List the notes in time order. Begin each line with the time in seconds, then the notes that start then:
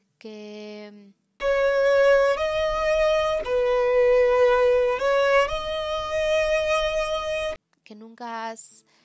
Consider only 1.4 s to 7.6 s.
1.40 C#5
2.37 D#5
3.45 B4
4.99 C#5
5.48 D#5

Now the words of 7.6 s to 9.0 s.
que nunca has